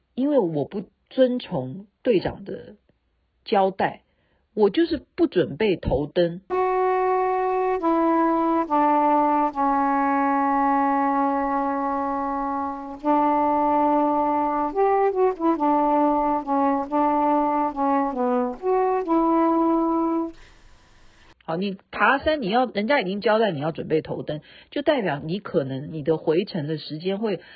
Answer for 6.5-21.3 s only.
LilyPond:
\new Staff \with { instrumentName = "saxophone" } { \time 4/4 \tempo 4 = 139 fis'2. e'4~ | e'4 d'2 cis'4~ | cis'1~ | cis'2. d'4~ |
d'2. g'4 | fis'8 e'8 d'2 cis'4 | d'2 cis'4 b4 | fis'4 e'2. | }